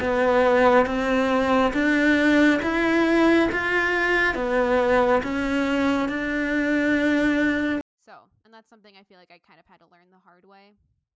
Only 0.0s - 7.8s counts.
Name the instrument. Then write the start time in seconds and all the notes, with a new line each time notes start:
cello
0.00 B3
0.85 C4
1.73 D4
2.62 E4
3.52 F4
4.34 B3
5.23 C#4
6.09 D4